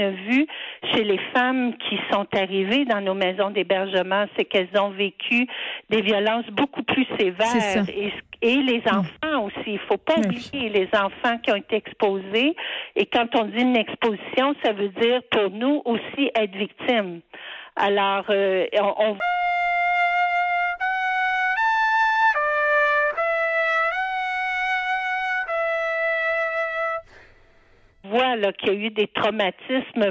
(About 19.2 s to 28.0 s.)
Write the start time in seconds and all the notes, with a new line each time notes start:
19.20 F5
20.79 F#5
21.56 A5
22.34 D5
23.16 E5
23.91 F#5
25.47 E5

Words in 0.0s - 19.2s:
a vu chez les femmes qui sont arrivées dans nos maisons d'hébergement, c'est qu'elles ont vécu des violences beaucoup plus sévères. Et, et, les mm. enfants aussi. Il faut pas oublier les enfants qui ont été exposés. Et quand on dit une exposition, ça veut dire pour nous aussi être victime. Alors, euh, on,